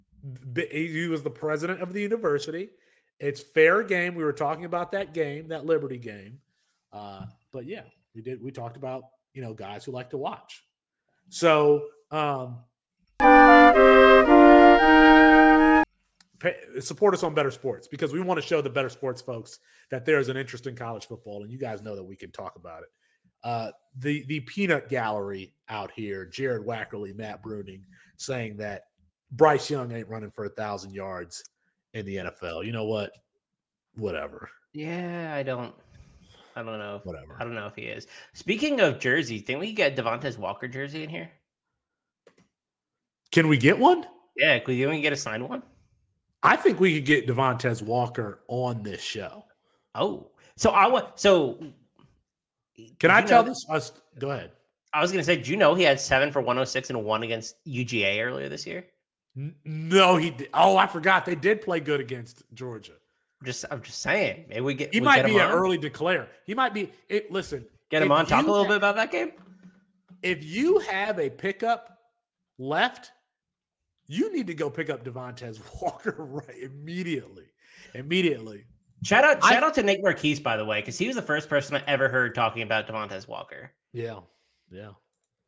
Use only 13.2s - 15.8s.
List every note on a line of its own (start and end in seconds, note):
13.20 13.73 B3
13.20 13.72 D4
13.20 13.73 D5
13.20 13.47 G5
13.47 13.73 F5
13.72 14.25 C4
13.72 14.24 G4
13.72 14.24 C5
13.72 14.26 D#5
14.24 14.78 D4
14.24 14.78 F4
14.24 15.81 A#4
14.24 14.78 F5
14.78 15.83 D#4
14.78 15.57 G5
15.57 15.83 G#5